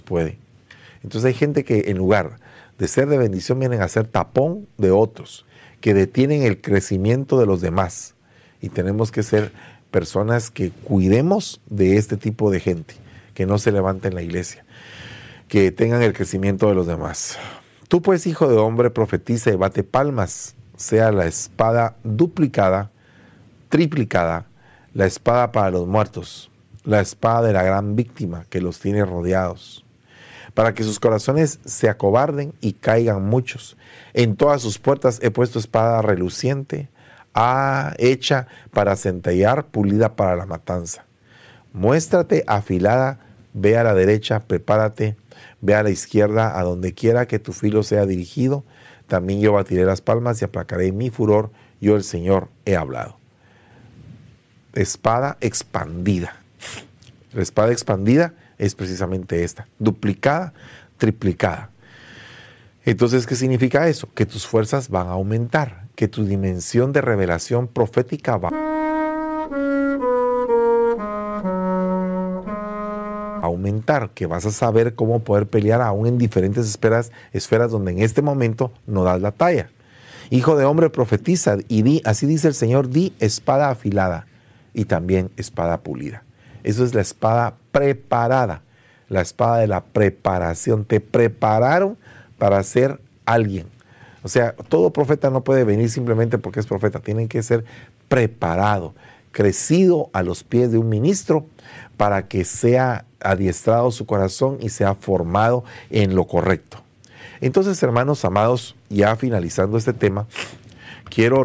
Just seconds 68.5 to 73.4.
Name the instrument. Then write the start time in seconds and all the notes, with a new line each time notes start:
bassoon
68.50 D#4
69.49 C#4
69.98 B3
70.47 A#3
70.96 G#3
71.42 F#3
72.45 G#3